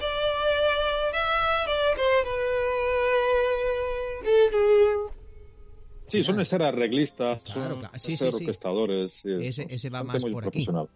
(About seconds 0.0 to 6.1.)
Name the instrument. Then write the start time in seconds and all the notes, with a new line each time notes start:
violin
0.00 D5
1.12 E5
1.66 D5
1.97 C5
2.24 B4
4.24 A4
4.51 G#4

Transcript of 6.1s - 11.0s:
Sí, final. son ser arreglistas, Claro, son claro. Sí, ser sí, orquestadores. sí, Ese- ese va más por aquí.